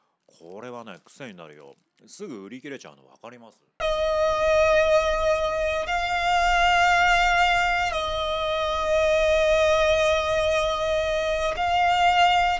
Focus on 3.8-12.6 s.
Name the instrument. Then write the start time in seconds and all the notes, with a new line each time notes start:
violin
3.80 D#5
5.86 F5
7.92 D#5
11.56 F5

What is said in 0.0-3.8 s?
これはね癖になるよ。すぐ売り切れちゃうの分かります？